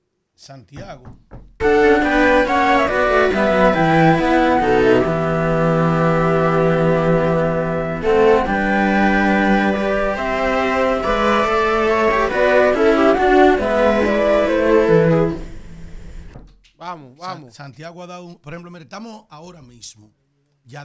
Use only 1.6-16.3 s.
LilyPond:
<<
  \new Staff \with { instrumentName = "flute" } { \time 4/4 \tempo 4 = 140 fis''4 g''4 fis''8. e''16 d''4 | e''4 g''4 fis''4. e''8~ | e''1~ | e''2. fis''4 |
g''2. d''4 | e''1~ | e''4 d''4 e''4 fis''4 | e''4 d''4 c''4 b'4 | }
  \new Staff \with { instrumentName = "viola" } { \time 4/4 a'4 b'4 cis''4 b'4~ | b'2. a'4 | g'1~ | g'2. a'4 |
b'1 | c''2 d''2 | cis''4 b'4 a'8 g'8 fis'4 | b'2~ b'8 a'4 gis'8 | }
  \new Staff \with { instrumentName = "cello" } { \time 4/4 d'2 cis'4 fis'4 | b4 e'2 dis'4 | b1~ | b2. c'4 |
d'2. g'4~ | g'2 b'4 a'4~ | a'8 g'8 fis'4 e'4 d'4 | b4 e'2. | }
  \new Staff \with { instrumentName = "cello" } { \time 4/4 d'8 cis'8 b4 ais4 b8 a8 | g8 fis8 e4 b4 b,4 | e1~ | e2. a4 |
g1 | c'2 gis4 a4~ | a4 b4 cis'4 d'4 | gis2 a4 e4 | }
>>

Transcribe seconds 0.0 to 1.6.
Santiago,